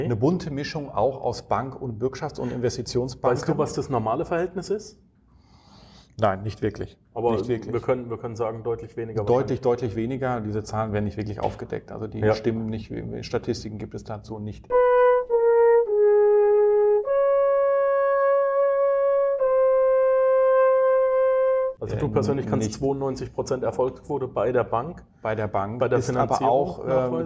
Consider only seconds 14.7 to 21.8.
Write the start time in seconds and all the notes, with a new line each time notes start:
14.70 B4
15.29 A#4
15.86 G#4
17.04 C#5
19.39 C5